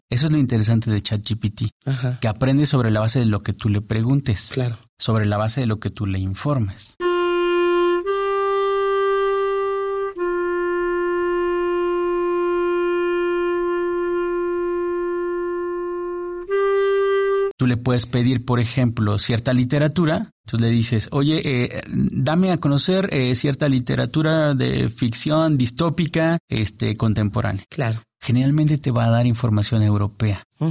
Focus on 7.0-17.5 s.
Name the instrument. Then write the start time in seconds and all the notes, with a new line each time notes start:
clarinet
7.00 F4
8.03 G4
10.15 F4
16.47 G4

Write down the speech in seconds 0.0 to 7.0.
Eso es lo interesante de ChatGPT, que aprende sobre la base de lo que tú le preguntes. Claro sobre la base de lo que tú le informes.